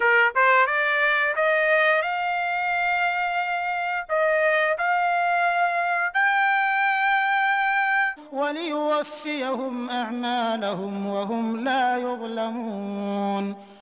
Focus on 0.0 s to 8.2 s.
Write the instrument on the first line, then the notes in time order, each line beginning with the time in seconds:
trumpet
0.00 A#4
0.35 C5
0.66 D5
1.35 D#5
2.01 F5
4.08 D#5
4.77 F5
6.13 G5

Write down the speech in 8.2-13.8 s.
وليوفيهم أعمالهم وهم لا يظلمون